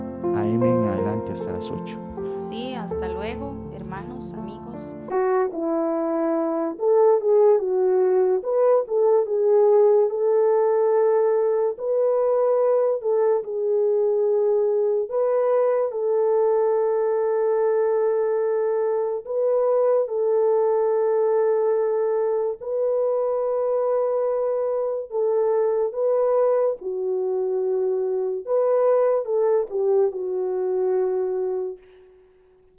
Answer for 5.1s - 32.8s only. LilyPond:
\new Staff \with { instrumentName = "horn" } { \time 4/4 \tempo 4 = 72 fis'8 e'4. a'8 gis'8 fis'4 | b'8 a'8 gis'4 a'2 | b'4. a'8 gis'2 | b'4 a'2.~ |
a'4 b'4 a'2~ | a'4 b'2. | a'4 b'4 fis'2 | b'4 a'8 g'8 fis'2 | }